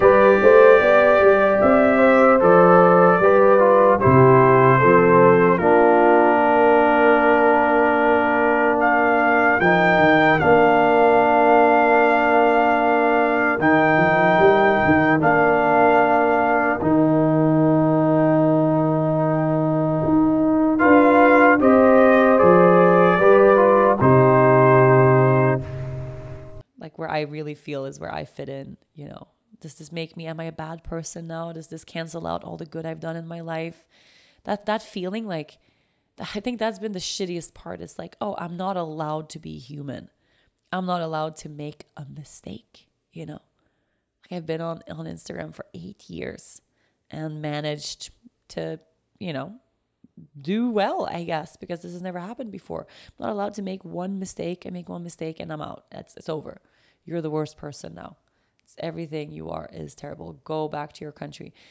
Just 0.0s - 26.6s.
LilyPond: <<
  \new Staff \with { instrumentName = "trumpet" } { \time 4/4 \tempo 4 = 75 d''2 e''4 d''4~ | d''4 c''2 ais'4~ | ais'2. f''4 | g''4 f''2.~ |
f''4 g''2 f''4~ | f''4 g''2.~ | g''2 f''4 dis''4 | d''2 c''2 | }
  \new Staff \with { instrumentName = "horn" } { \time 4/4 b'8 c''8 d''4. c''4. | b'4 g'4 a'4 f'4 | ais'1~ | ais'1~ |
ais'1~ | ais'1~ | ais'2 b'4 c''4~ | c''4 b'4 g'2 | }
  \new Staff \with { instrumentName = "trombone" } { \time 4/4 g'2. a'4 | g'8 f'8 e'4 c'4 d'4~ | d'1 | dis'4 d'2.~ |
d'4 dis'2 d'4~ | d'4 dis'2.~ | dis'2 f'4 g'4 | gis'4 g'8 f'8 dis'2 | }
  \new Staff \with { instrumentName = "tuba" } { \time 4/4 g8 a8 b8 g8 c'4 f4 | g4 c4 f4 ais4~ | ais1 | f8 dis8 ais2.~ |
ais4 dis8 f8 g8 dis8 ais4~ | ais4 dis2.~ | dis4 dis'4 d'4 c'4 | f4 g4 c2 | }
>>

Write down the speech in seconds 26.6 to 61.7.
like where I really feel is where I fit in, you know. Does this make me am I a bad person now? Does this cancel out all the good I've done in my life? That that feeling like I think that's been the shittiest part. It's like, oh, I'm not allowed to be human. I'm not allowed to make a mistake, you know. I've been on, on Instagram for eight years and managed to, you know, do well, I guess, because this has never happened before. I'm not allowed to make one mistake. I make one mistake and I'm out. It's, it's over. You're the worst person now. It's everything you are is terrible. Go back to your country.